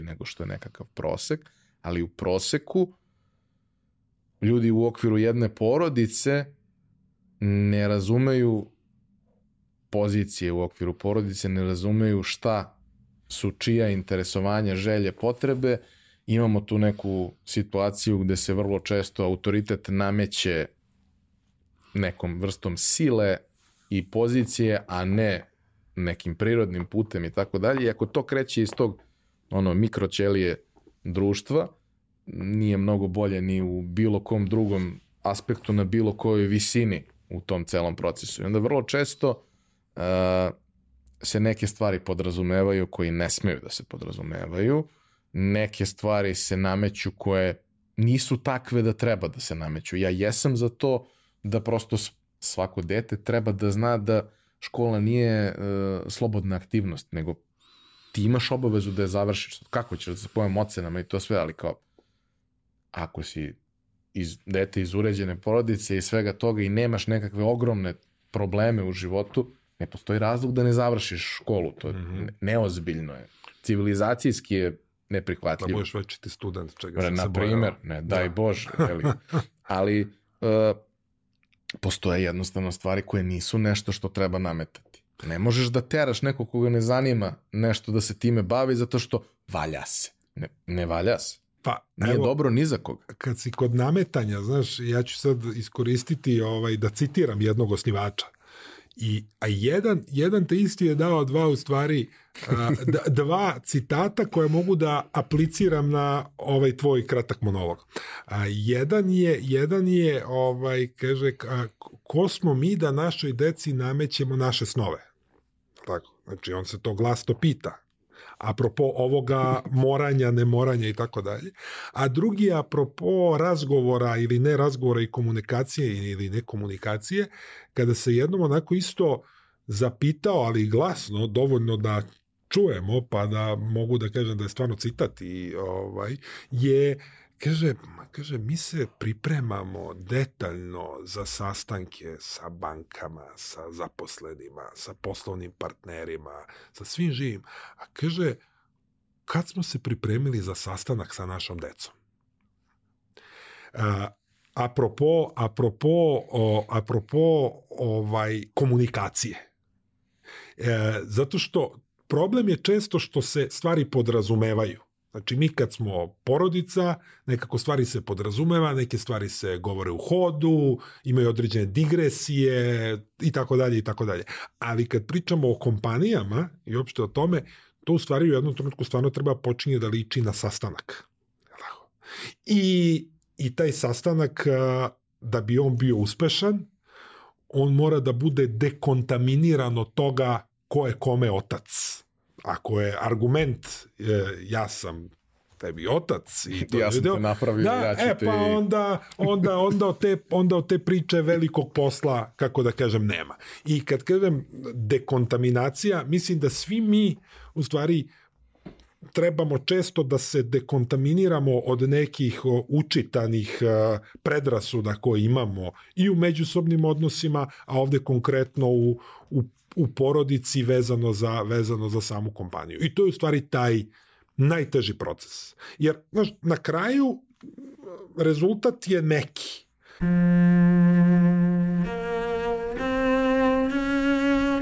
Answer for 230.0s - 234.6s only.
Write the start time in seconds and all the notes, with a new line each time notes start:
230.00 F3
231.84 A#3
232.79 C4
233.70 C#4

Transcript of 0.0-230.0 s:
nego što je nekakav prosek, ali u proseku ljudi u okviru jedne porodice ne razumeju pozicije u okviru porodice, ne razumeju šta su čija interesovanja, želje, potrebe. Imamo tu neku situaciju gde se vrlo često autoritet nameće nekom vrstom sile i pozicije, a ne nekim prirodnim putem i tako dalje. I ako to kreće iz tog ono mikroćelije društva, nije mnogo bolje ni u bilo kom drugom aspektu na bilo kojoj visini u tom celom procesu. I onda vrlo često uh, se neke stvari podrazumevaju koji ne smeju da se podrazumevaju, neke stvari se nameću koje nisu takve da treba da se nameću. Ja jesam za to da prosto svako dete treba da zna da škola nije uh, slobodna aktivnost, nego ti imaš obavezu da je završiš. Kako ćeš da se pojem ocenama i to sve, ali kao ako si iz, dete iz uređene porodice i svega toga i nemaš nekakve ogromne probleme u životu, ne postoji razlog da ne završiš školu. To je mm -hmm. neozbiljno je. Civilizacijski je neprihvatljivo. Da budeš večiti student, čega sam Na se primer, ne, daj da. Bože. Ali, ali uh, postoje jednostavno stvari koje nisu nešto što treba nametati. Ne možeš da teraš nekog koga ne zanima nešto da se time bavi zato što valja se. Ne, ne valja se. Pa, Nije evo, dobro ni za koga. Kad si kod nametanja, znaš, ja ću sad iskoristiti ovaj, da citiram jednog osnivača. I, a jedan, jedan te isti je dao dva u stvari a, dva citata koje mogu da apliciram na ovaj tvoj kratak monolog. A, jedan je jedan je ovaj kaže a, ko smo mi da našoj deci namećemo naše snove. Tako. Znači on se to glasno pita apropo ovoga moranja, nemoranja i tako dalje. A drugi apropo razgovora ili ne razgovora i komunikacije ili ne komunikacije, kada se jednom onako isto zapitao, ali glasno, dovoljno da čujemo, pa da mogu da kažem da je stvarno citat i ovaj, je Kaže, kaže, mi se pripremamo detaljno za sastanke sa bankama, sa zaposlenima, sa poslovnim partnerima, sa svim živim. A kaže, kad smo se pripremili za sastanak sa našom decom? A, apropo, apropo, o, apropo ovaj, komunikacije. E, zato što problem je često što se stvari podrazumevaju. Znači mi kad smo porodica, nekako stvari se podrazumeva, neke stvari se govore u hodu, imaju određene digresije i tako dalje i tako dalje. Ali kad pričamo o kompanijama i uopšte o tome, to u stvari u jednom trenutku stvarno treba počinje da liči na sastanak. I, i taj sastanak, da bi on bio uspešan, on mora da bude dekontaminiran od toga ko je kome otac ako je argument ja sam tebi otac i to ja sam te napravio da, ja ću e, pa onda, onda, onda, od te, onda od te priče velikog posla, kako da kažem, nema. I kad kažem dekontaminacija, mislim da svi mi u stvari trebamo često da se dekontaminiramo od nekih učitanih predrasuda koje imamo i u međusobnim odnosima, a ovde konkretno u, u, u porodici vezano za, vezano za samu kompaniju. I to je u stvari taj najteži proces. Jer znaš, na kraju rezultat je neki,